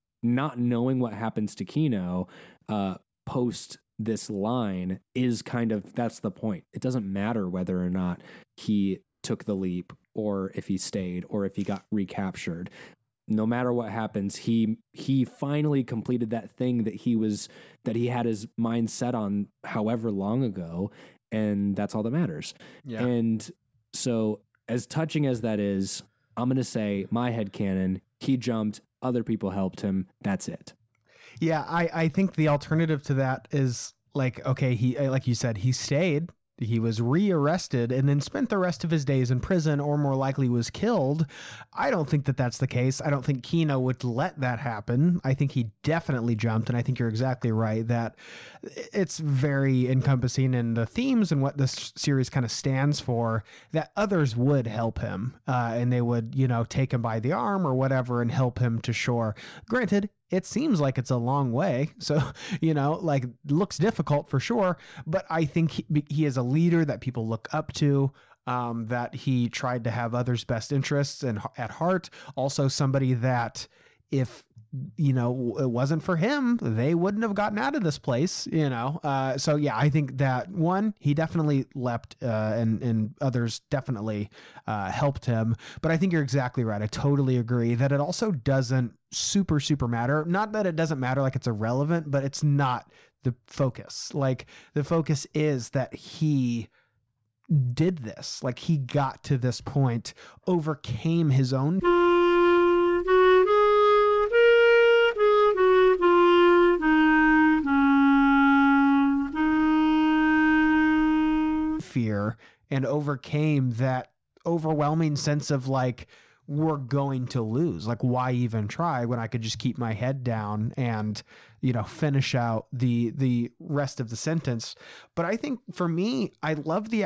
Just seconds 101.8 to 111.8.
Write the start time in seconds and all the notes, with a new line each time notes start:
101.82 F4
103.04 F#4
103.44 G#4
104.30 A#4
105.15 G#4
105.53 F#4
105.98 F4
106.78 D#4
107.62 C#4
109.32 D#4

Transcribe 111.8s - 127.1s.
fear and overcame that overwhelming sense of like we're going to lose. Like, why even try when I could just keep my head down and, you know, finish out the the rest of the sentence? But I think for me, I love the